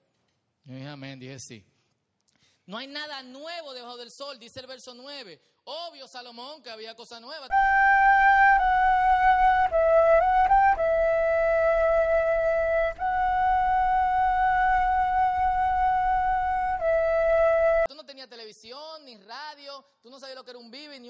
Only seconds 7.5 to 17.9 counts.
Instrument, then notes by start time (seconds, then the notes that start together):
flute
7.50 G5
8.58 F#5
9.71 E5
10.20 F#5
10.48 G5
10.76 E5
12.98 F#5
16.79 E5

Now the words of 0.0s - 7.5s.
Amén, dije sí. No hay nada nuevo debajo del sol, dice el verso 9. Obvio, Salomón, que había cosas nuevas.